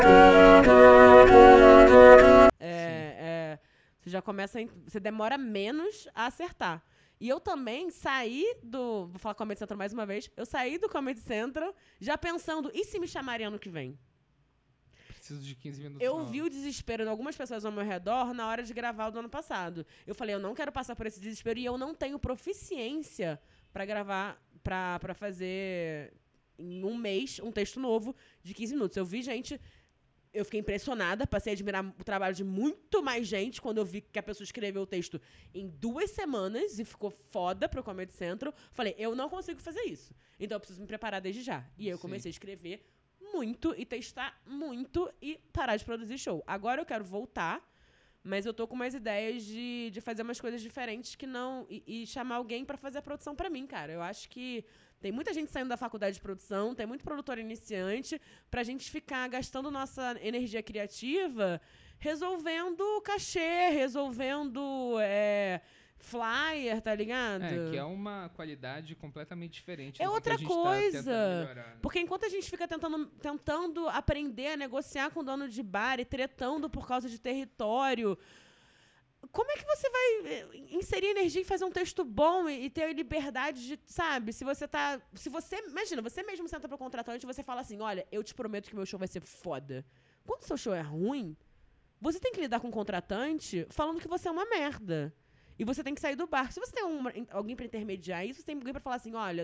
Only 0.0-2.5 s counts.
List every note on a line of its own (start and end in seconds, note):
0.00 0.63 F#3
0.00 0.64 C#4
0.00 0.63 A#4
0.00 0.31 F#5
0.31 0.62 E5
0.63 1.25 B3
0.63 1.27 B3
0.63 2.50 F#4
0.63 1.26 D#5
1.26 1.90 A#3
1.26 1.88 C#4
1.26 1.57 F#5
1.59 1.90 E5
1.88 2.19 B3
1.88 2.50 B3
1.88 2.21 D#5
2.21 2.50 C#4
2.21 2.50 E5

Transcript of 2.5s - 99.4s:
É, é, você já começa. Você demora menos a acertar. E eu também saí do. Vou falar Comedy Central mais uma vez. Eu saí do Comedy Central já pensando, e se me chamarem ano que vem? Preciso de 15 minutos. Eu não. vi o desespero de algumas pessoas ao meu redor na hora de gravar o do ano passado. Eu falei, eu não quero passar por esse desespero e eu não tenho proficiência pra gravar, pra fazer em um mês um texto novo de 15 minutos. Eu vi gente. Eu fiquei impressionada, passei a admirar o trabalho de muito mais gente quando eu vi que a pessoa escreveu o texto em duas semanas e ficou foda pro Comedy Central. Falei, eu não consigo fazer isso. Então eu preciso me preparar desde já. E aí eu Sim. comecei a escrever muito e testar muito e parar de produzir show. Agora eu quero voltar, mas eu tô com umas ideias de, de fazer umas coisas diferentes que não. E, e chamar alguém pra fazer a produção pra mim, cara. Eu acho que tem muita gente saindo da faculdade de produção, tem muito produtor iniciante, pra gente ficar gastando nossa energia criativa resolvendo cachê, resolvendo. é, flyer, tá ligado? É, que é uma qualidade completamente diferente. É do que outra tá coisa. né? Porque enquanto a gente fica tentando, tentando aprender a negociar com o dono de bar e tretando por causa de território, como é que você vai eh, inserir energia e fazer um texto bom e, e ter liberdade de, sabe? Se você tá. Se você. Imagina, você mesmo senta pro contratante e você fala assim: olha, eu te prometo que meu show vai ser foda. Quando seu show é ruim, você tem que lidar com o contratante falando que você é uma merda. E você tem que sair do bar. Se você tem um- alguém pra intermediar isso, você tem alguém pra falar assim: olha,